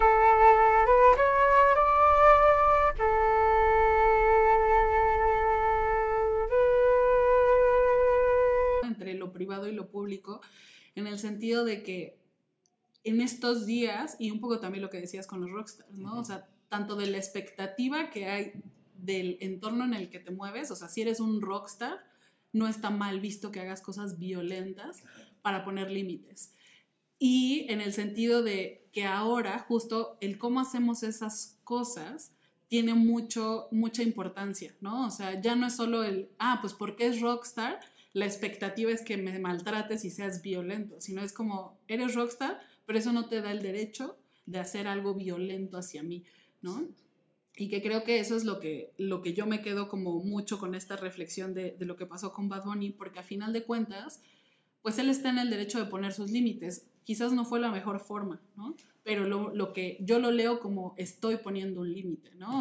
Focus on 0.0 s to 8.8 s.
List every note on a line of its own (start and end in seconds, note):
0.00 0.86 A4
0.86 1.15 B4
1.16 1.75 C#5
1.75 2.93 D5
2.98 6.49 A4
6.49 8.83 B4